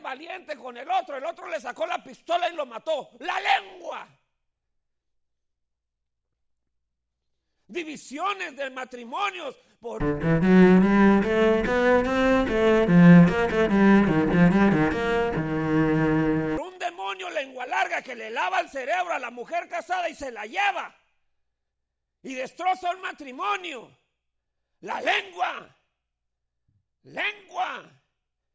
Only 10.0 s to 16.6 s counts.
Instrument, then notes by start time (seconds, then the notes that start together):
cello
10.00 D3
10.22 E3
10.41 F#3
10.81 G3
11.23 A3
11.66 B3
12.05 C4
12.48 A3
12.87 F3
13.28 A#3
13.50 A3
13.69 G3
14.07 D#3
14.33 F3
14.51 G3
14.71 D#3
14.91 A#3
15.36 D#3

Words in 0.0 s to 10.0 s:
valiente con el otro, el otro le sacó la pistola y lo mató. La lengua. Divisiones del matrimonio por